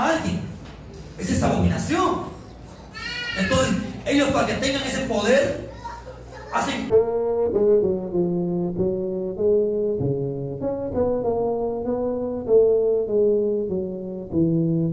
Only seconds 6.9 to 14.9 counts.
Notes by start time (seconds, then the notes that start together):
6.90 A#3
7.53 G#3
7.82 F#3
8.12 F3
8.77 F#3
9.37 G#3
9.99 C#3
10.60 C#4
10.94 B3
11.23 A#3
11.84 B3
12.47 A3
13.07 G#3
13.68 F#3
14.31 E3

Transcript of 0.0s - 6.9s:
a alguien. Esa es abominación. Entonces, ellos para que tengan ese poder, hacen